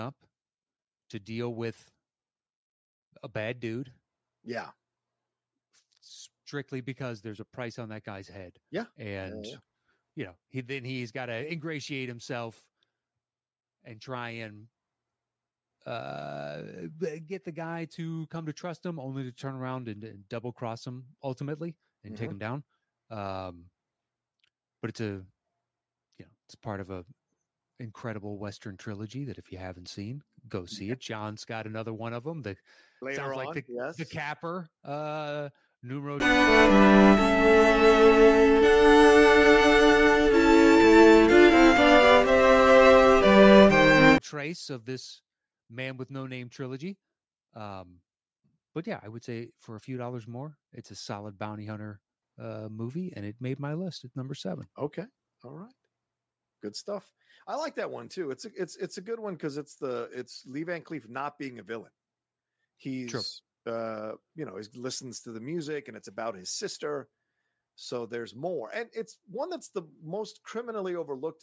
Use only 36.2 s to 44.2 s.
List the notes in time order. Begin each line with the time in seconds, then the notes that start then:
36.20 B3 D4 B4 F#5
36.46 A3
36.69 G3 E5
37.16 A3 C#4 A4
38.61 D4 F#5
40.30 C#4 E4 A5
40.82 A3
41.27 D4 F4 F5
41.50 C4 E4
41.76 B3 D4 D5
42.00 G4
42.24 C4 C5 E5
43.21 G3 B4 D5
43.69 D#3 C5 G5
43.96 C4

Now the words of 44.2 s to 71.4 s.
trace of this man with no name trilogy. Um but yeah i would say for a few dollars more it's a solid bounty hunter uh movie and it made my list at number seven Okay. All right. Good stuff. I like that one too. It's a, it's it's a good one because it's the it's Lee Van Cleef not being a villain. He's uh you know he listens to the music and it's about his sister. So there's more, and it's one that's the most criminally overlooked